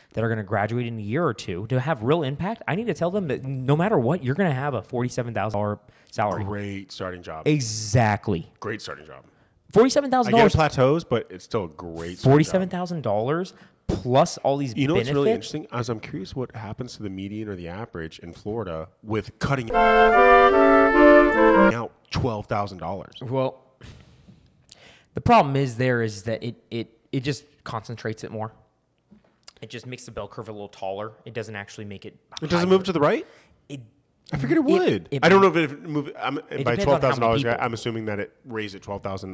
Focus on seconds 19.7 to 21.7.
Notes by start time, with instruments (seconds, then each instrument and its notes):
19.70 bassoon A3, clarinet A4, oboe C5, flute F5
20.11 bassoon B3, clarinet G4, oboe D5
20.49 bassoon C#4, oboe A4, flute E5
20.91 bassoon D4, clarinet F4, flute D5
21.32 bassoon A3, clarinet E4, flute C5
21.52 bassoon G3, oboe A#4